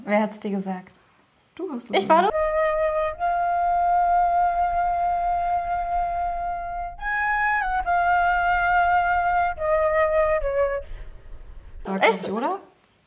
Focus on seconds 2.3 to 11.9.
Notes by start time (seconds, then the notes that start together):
2.30 D#5
3.13 F5
6.98 G#5
7.61 F#5
7.84 F5
9.56 D#5
10.40 C#5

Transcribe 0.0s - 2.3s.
Wer hat es dir gesagt? Du hast es Ich war das?